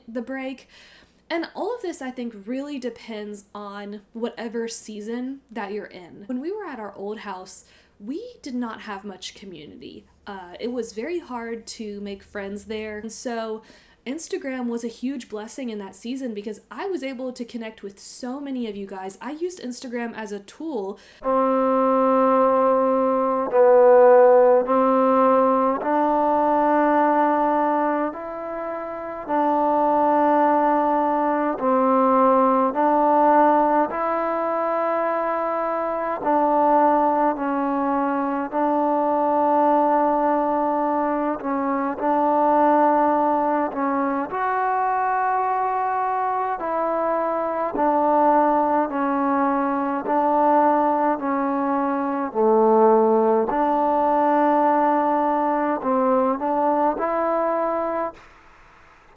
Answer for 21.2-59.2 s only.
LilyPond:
\new Staff \with { instrumentName = "trombone" } { \time 4/4 \tempo 4 = 52 c'2 b4 c'4 | d'2 e'4 d'4~ | d'4 c'4 d'4 e'4~ | e'4 d'4 cis'4 d'4~ |
d'4. cis'8 d'4. cis'8 | fis'2 e'4 d'4 | cis'4 d'4 cis'4 a4 | d'2 c'8 d'8 e'4 | }